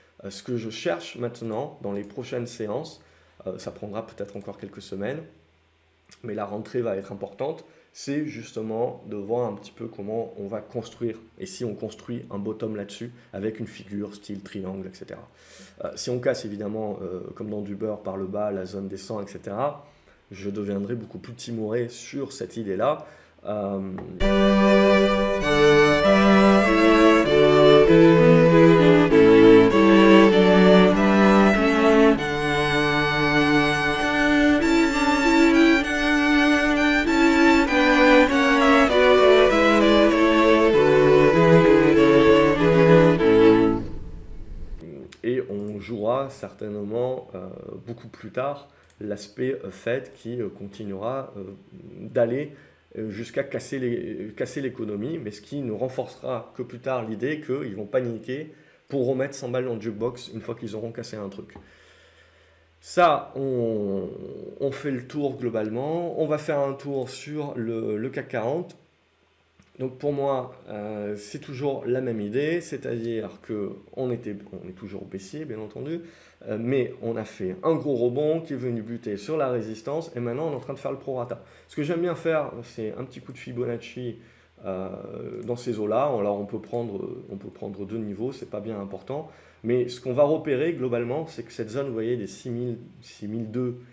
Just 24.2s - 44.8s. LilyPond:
<<
  \new Staff \with { instrumentName = "violin" } { \time 4/4 \tempo 4 = 98 d''2 fis''4 e''4~ | e''4 d''4 b'2 | a'4 cis''4 d''4 e''4~ | e''4 fis''2.~ |
fis''4 a''4. g''8 fis''4~ | fis''8 g''8 a''4 g''4 fis''8 e''8 | d''4 e''8 d''8 cis''4 b'4~ | b'4 cis''4 b'4 a'4 | }
  \new Staff \with { instrumentName = "violin" } { \time 4/4 b'2 d''2 | cis''4 a'2 gis'4 | e'4 a'2 b'4 | a'1~ |
a'1~ | a'2 b'4 cis''4 | b'2 a'2 | gis'4 a'4 gis'4 e'4 | }
  \new Staff \with { instrumentName = "viola" } { \time 4/4 g'2 a'4 b'4 | e'4 fis'4 e'8 b8 e'8 d'8 | cis'4 e'4 d'2 | cis'4 d'2.~ |
d'4 e'8 d'8 e'4 d'4~ | d'4 e'4 d'4 cis'4 | fis'4 e'2 fis'4 | e'2 d'16 cis'16 d'8 cis'4 | }
  \new Staff \with { instrumentName = "cello" } { \time 4/4 g2 d4 g4 | a4 d4 e2 | a,4 g4 fis4 g4 | a4 d2. |
d'4 cis'2 d'4~ | d'4 cis'4 b4 ais4 | b8 a8 gis4 a4 d4 | e8 d8 cis8 d8 e4 a,4 | }
>>